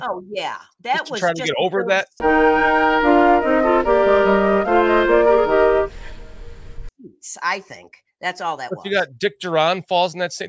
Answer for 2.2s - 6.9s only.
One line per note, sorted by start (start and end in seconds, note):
2.20 2.60 D#3
2.20 3.02 D#4
2.20 3.63 A#4
2.20 3.02 G5
2.60 3.01 D#4
3.01 3.42 D4
3.01 3.42 F4
3.01 3.41 F5
3.41 3.85 C4
3.41 3.62 D#4
3.41 3.81 D#5
3.63 3.83 F4
3.63 3.83 A4
3.83 4.05 A#3
3.83 4.66 G4
3.83 4.65 A#4
3.83 4.24 D5
4.05 4.24 G#3
4.24 4.65 G3
4.24 4.64 D#5
4.64 5.05 A3
4.64 5.27 F4
4.64 5.25 C5
4.64 4.85 F5
4.85 5.06 D#5
5.06 5.44 A#3
5.06 5.48 D5
5.25 5.36 G4
5.25 5.86 A#4
5.36 5.47 G#4
5.44 5.85 D#3
5.44 5.89 G4
5.44 5.89 D#5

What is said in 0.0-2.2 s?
Oh yeah, that was try to get over that.